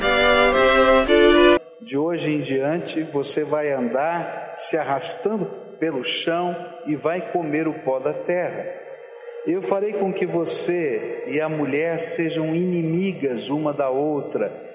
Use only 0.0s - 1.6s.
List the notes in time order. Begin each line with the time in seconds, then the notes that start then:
0.00 B3 G4 D5 F5
0.50 C5 E5
0.57 C4
1.06 D4 F4 A4 D5
1.34 B4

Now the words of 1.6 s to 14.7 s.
De hoje em diante, você vai andar se arrastando pelo chão e vai comer o pó da terra. Eu farei com que você e a mulher sejam inimigas uma da outra,